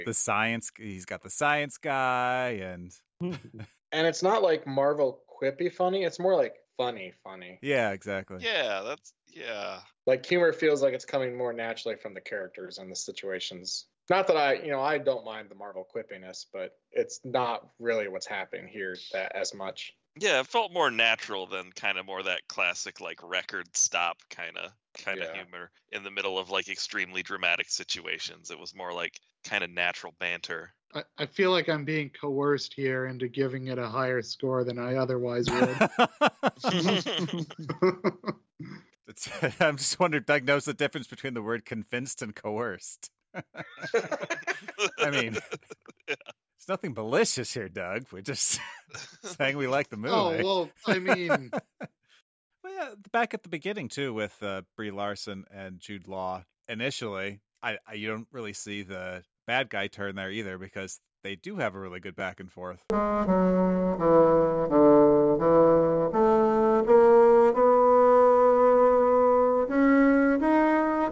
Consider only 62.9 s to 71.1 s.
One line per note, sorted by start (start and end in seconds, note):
62.90 63.26 G#3
63.26 63.97 F#3
63.97 64.68 E3
64.68 65.38 D3
65.38 66.09 E3
66.12 66.83 A3
66.86 67.53 A#3
67.53 69.67 B3
69.68 70.39 C#4
70.40 71.11 D#4